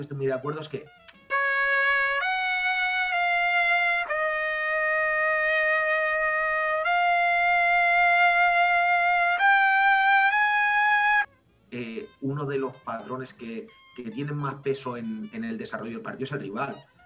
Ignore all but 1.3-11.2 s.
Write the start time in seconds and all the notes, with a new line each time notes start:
1.30 C#5
2.21 F#5
3.12 F5
4.08 D#5
6.84 F5
9.39 G5
10.31 G#5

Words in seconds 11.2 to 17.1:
eh, uno de los patrones que, tienen más peso en, el desarrollo del partido es el rival.